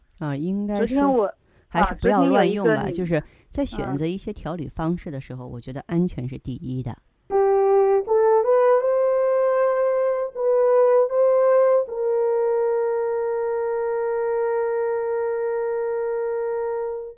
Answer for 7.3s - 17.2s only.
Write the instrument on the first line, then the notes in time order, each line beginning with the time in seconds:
horn
7.30 G4
8.07 A4
8.44 B4
8.81 C5
10.35 B4
11.09 C5
11.88 A#4